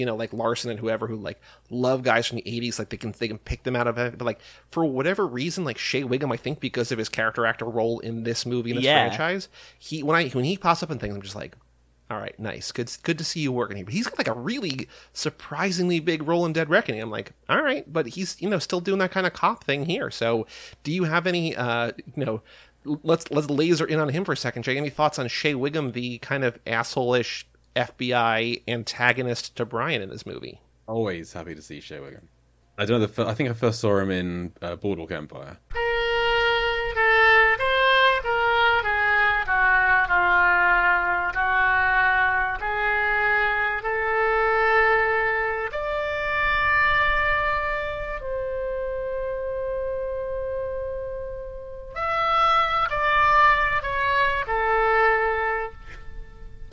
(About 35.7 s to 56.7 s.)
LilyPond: \new Staff \with { instrumentName = "oboe" } { \time 4/4 \tempo 4 = 96 ais'2 a'4 c''4 | ais'4 gis'4 fis'4 f'4~ | f'4 fis'2 gis'4~ | gis'4 a'2. |
d''1 | c''1~ | c''2 e''4. d''8~ | d''4 cis''4 a'2 | }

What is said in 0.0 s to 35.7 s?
you know like Larson and whoever who like love guys from the 80s like they can they can pick them out of it but like for whatever reason like Shea Whigham I think because of his character actor role in this movie in this Yeah. franchise he when I when he pops up in things I'm just like all right, nice. Good good to see you working here. But he's got like a really surprisingly big role in Dead Reckoning. I'm like, all right, but he's, you know, still doing that kind of cop thing here. So, do you have any uh, you know, let's let's laser in on him for a second, Jay. Any thoughts on Shea Whigham, the kind of asshole-ish FBI antagonist to Brian in this movie? Always happy to see Shea Whigham. I don't know. The fir- I think I first saw him in uh, Boardwalk Empire.